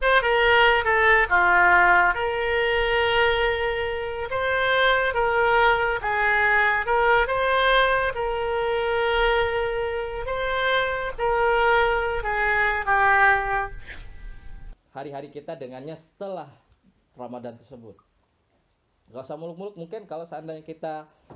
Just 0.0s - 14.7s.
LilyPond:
\new Staff \with { instrumentName = "oboe" } { \time 4/4 \tempo 4 = 140 c''8 ais'4. a'4 f'4~ | f'4 ais'2.~ | ais'2 c''2 | ais'2 gis'2 |
ais'4 c''2 ais'4~ | ais'1 | c''2 ais'2~ | ais'8 gis'4. g'2 | }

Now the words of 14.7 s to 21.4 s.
hari-hari kita dengannya setelah Ramadan tersebut. Gak usah muluk-muluk mungkin kalau seandainya kita